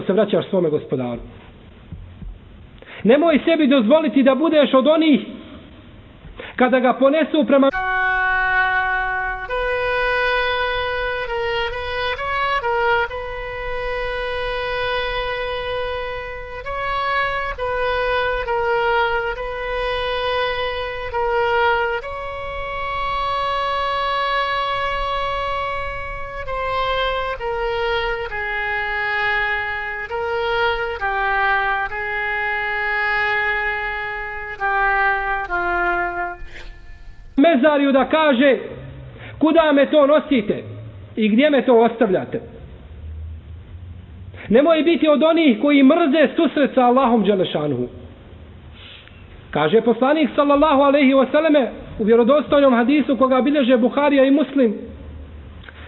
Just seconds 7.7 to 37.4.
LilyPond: \new Staff \with { instrumentName = "oboe" } { \time 4/4 \tempo 4 = 67 fis'2 b'2 | ais'8 b'8 cis''8 ais'8 b'2~ | b'2 cis''4 b'4 | ais'4 b'2 ais'4 |
cis''1~ | cis''4 c''4 ais'4 gis'4~ | gis'4 ais'4 g'4 gis'4~ | gis'2 g'4 f'4 | }